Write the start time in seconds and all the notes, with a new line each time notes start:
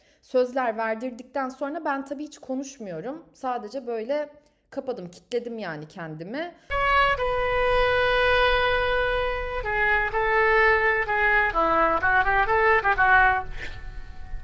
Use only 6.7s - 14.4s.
6.70 C#5
7.17 B4
9.64 G#4
10.12 A4
11.06 G#4
11.53 E4
12.01 F#4
12.24 G4
12.46 A4
12.82 G4
12.96 F#4